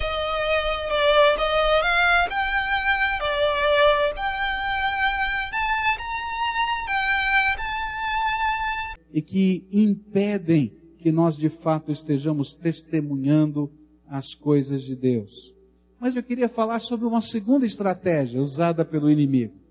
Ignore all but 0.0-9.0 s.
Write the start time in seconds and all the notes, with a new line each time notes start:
0.00 D#5
0.90 D5
1.37 D#5
1.82 F5
2.30 G5
3.20 D5
4.16 G5
5.51 A5
5.98 A#5
6.87 G5
7.57 A5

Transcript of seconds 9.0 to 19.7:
e que impedem que nós de fato estejamos testemunhando as coisas de Deus. Mas eu queria falar sobre uma segunda estratégia usada pelo inimigo.